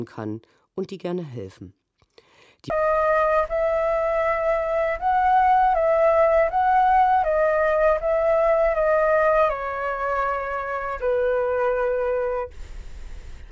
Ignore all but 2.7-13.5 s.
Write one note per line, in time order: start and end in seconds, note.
2.70 3.45 D#5
3.48 4.98 E5
4.99 5.74 F#5
5.74 6.49 E5
6.50 7.23 F#5
7.23 7.98 D#5
8.00 8.75 E5
8.75 9.49 D#5
9.49 10.99 C#5
11.00 12.50 B4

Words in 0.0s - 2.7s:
kann und die gerne helfen. Die